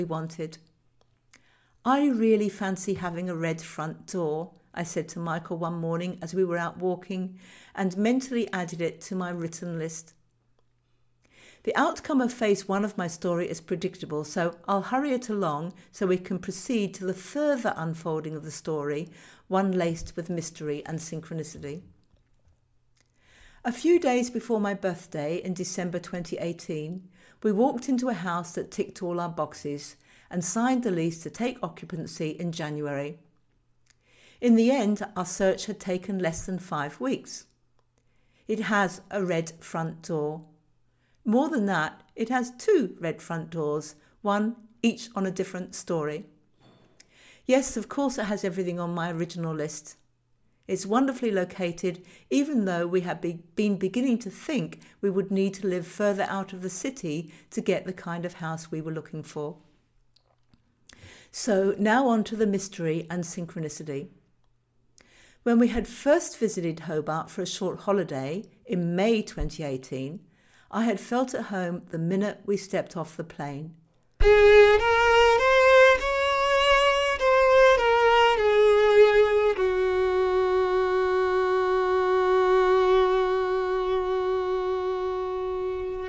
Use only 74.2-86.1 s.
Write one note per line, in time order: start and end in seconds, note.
74.22 74.79 G#4
74.79 75.38 A#4
75.38 75.97 C5
76.00 77.18 C#5
77.19 77.77 C5
77.77 78.37 A#4
78.37 79.55 G#4
79.56 86.08 F#4